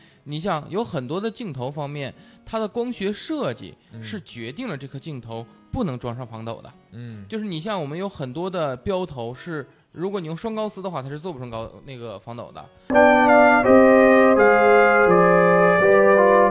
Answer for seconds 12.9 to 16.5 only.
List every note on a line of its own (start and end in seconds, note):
12.90 13.64 B3
12.90 13.63 D4
12.90 13.62 D5
12.90 13.28 G5
13.28 13.64 F5
13.62 14.36 C4
13.62 14.35 G4
13.62 15.79 C5
13.62 14.37 D#5
14.35 15.06 G#3
14.35 15.80 G#4
14.35 15.09 F5
15.06 15.78 F3
15.06 16.50 D5
15.80 16.50 G3
15.80 16.17 G4
15.80 16.50 B4
16.17 16.50 F4